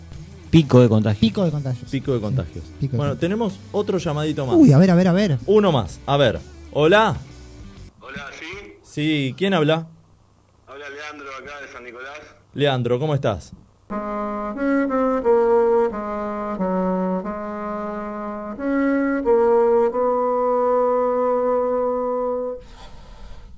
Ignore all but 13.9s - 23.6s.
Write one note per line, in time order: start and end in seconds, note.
13.90 14.54 G#3
14.54 14.88 C#4
14.88 15.21 C4
15.23 15.89 A#3
15.91 16.58 G#3
16.58 17.23 F#3
17.23 18.56 G#3
18.56 19.23 C#4
19.24 19.91 A#3
19.91 22.57 B3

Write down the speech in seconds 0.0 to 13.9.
Pico de contagio. Pico de contagios. pico de contagios. pico de bueno, contagios. tenemos otro llamadito más. Uy, a ver, a ver, a ver. Uno más. A ver. Hola. Hola, ¿sí? Sí, ¿quién habla? Habla Leandro acá de San Nicolás. Leandro, ¿cómo estás?